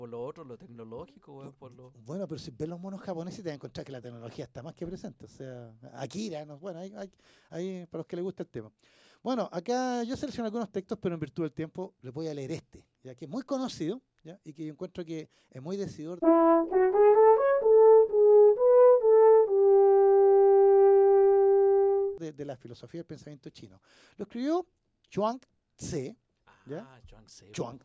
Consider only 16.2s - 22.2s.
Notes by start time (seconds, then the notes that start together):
16.22 E4
16.71 F#4
16.93 G#4
17.14 A4
17.37 C#5
17.61 A4
18.09 G#4
18.56 B4
19.00 A4
19.47 G4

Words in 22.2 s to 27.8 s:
de, la filosofía del pensamiento chino. Lo escribió Chuang Tse. ¿ya? Ah, Chuang Tse. Chuang